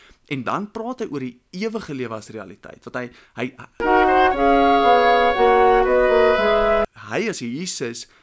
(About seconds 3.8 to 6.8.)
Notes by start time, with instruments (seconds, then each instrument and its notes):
3.80 bassoon D#4, clarinet F#4, oboe A#4, flute F#5
4.07 oboe C5
4.30 bassoon C#4, clarinet G#4, oboe C#5, flute F5
4.82 bassoon B3
5.33 bassoon A#3, clarinet F#4, flute F#5
5.83 bassoon B3, oboe B4, flute D#5
6.09 bassoon A#3
6.37 bassoon G#3, clarinet G#4, flute E5